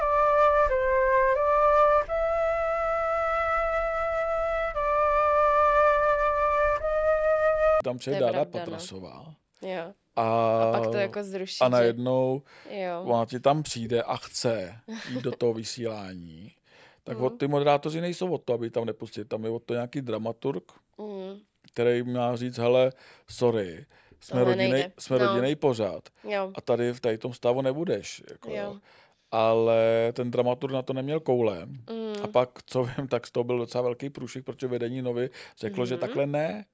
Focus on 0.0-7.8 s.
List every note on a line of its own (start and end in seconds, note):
0.00 0.68 D5
0.69 1.35 C5
1.35 2.03 D5
2.08 4.74 E5
4.74 6.78 D5
6.80 7.80 D#5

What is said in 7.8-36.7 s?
tam přijde Dáda pravda, no. Jo. A, A pak to jako zruší, a najednou Jo. ona ti tam přijde a chce jít do toho vysílání, tak Mhm. od, ty moderátoři nejsou od to, aby tam nepustili. Tam je od to nějaký dramaturg, Mm. který má říct, hele, sorry, jsme, Tohle rodinej, nejde. jsme No. rodinný pořád Jo. a tady v tady tom stavu nebudeš. Jako, Jo. Ale ten dramaturg na to neměl koule. Mm. A pak, co vím, tak z toho byl docela velký průšvih, protože vedení novy řeklo, že Mhm. takhle ne,